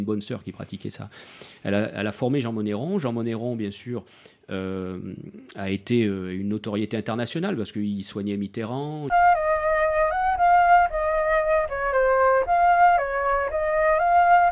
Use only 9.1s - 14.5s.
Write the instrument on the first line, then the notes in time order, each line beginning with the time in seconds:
flute
9.10 F5
9.34 D#5
10.10 F#5
10.37 F5
10.89 D#5
11.69 C#5
11.92 C5
12.46 F5
12.97 C#5
13.50 D#5
13.99 F5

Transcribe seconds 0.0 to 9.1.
une bonne sœur qui pratiquait ça. Elle a, formé Jean Monéron. Jean Monéron, bien sûr, euh, a été euh, une notoriété internationale parce qu'il soignait Mitterrand,